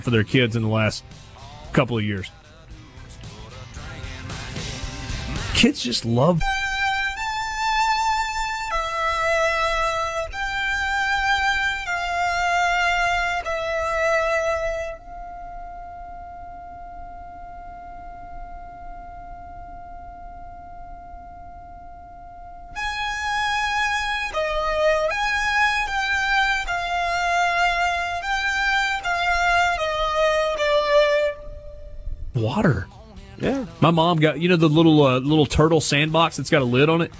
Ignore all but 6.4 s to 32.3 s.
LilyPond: \new Staff \with { instrumentName = "violin" } { \time 4/4 \tempo 4 = 77 g''4 a''2 e''4~ | e''4 g''2 f''4~ | f''4 e''2 f''4~ | f''1~ |
f''1~ | f''4 gis''2 dis''4 | gis''4 g''4 f''2 | g''4 f''4 dis''4 d''4 | }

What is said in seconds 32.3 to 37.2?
water. Yeah. My mom got you know the little uh, little turtle sandbox that's got a lid on it.